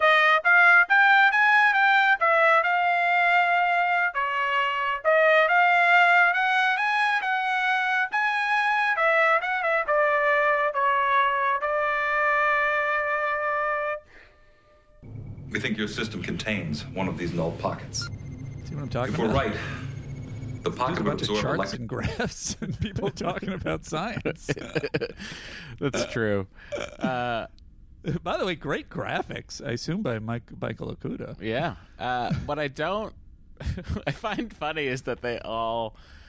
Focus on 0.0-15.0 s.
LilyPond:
\new Staff \with { instrumentName = "trumpet" } { \time 4/4 \tempo 4 = 137 dis''4 f''4 g''4 gis''4 | g''4 e''4 f''2~ | f''4. cis''2 dis''8~ | dis''8 f''2 fis''4 gis''8~ |
gis''8 fis''2 gis''4.~ | gis''8 e''4 fis''8 e''8 d''4.~ | d''8 cis''2 d''4.~ | d''1 | }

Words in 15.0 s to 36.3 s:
We think your system contains one of these null pockets. See what I'm talking If we're about? right, the pocket a would of absorb charts electric. and graphs and people talking about science. That's true. Uh, by the way, great graphics. I assume by Mike Michael Okuda. Yeah. Uh, what I don't, I find funny is that they all